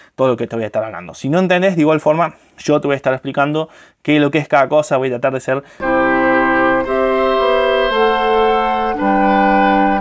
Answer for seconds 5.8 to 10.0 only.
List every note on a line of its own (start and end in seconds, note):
5.80 6.85 C3
5.80 6.85 E4
5.80 6.84 G4
5.80 6.85 C5
6.84 7.37 C4
6.84 7.90 G4
6.84 8.94 C5
6.84 7.92 E5
7.38 7.89 B3
7.89 8.94 A3
7.89 8.94 A4
7.89 8.98 F#5
8.94 10.01 G3
8.94 10.00 D4
8.94 10.01 B4
8.94 10.01 G5